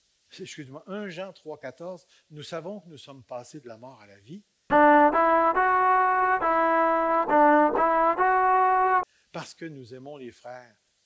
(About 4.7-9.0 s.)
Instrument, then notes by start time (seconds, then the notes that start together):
trombone
4.70 D4
5.12 E4
5.55 F#4
6.41 E4
7.29 D4
7.76 E4
8.17 F#4